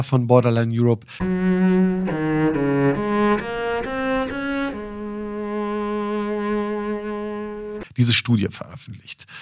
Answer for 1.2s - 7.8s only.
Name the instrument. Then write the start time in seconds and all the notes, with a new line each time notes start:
cello
1.20 F#3
2.10 D#3
2.54 C#3
2.95 G#3
3.39 A#3
3.84 C4
4.30 C#4
4.72 G#3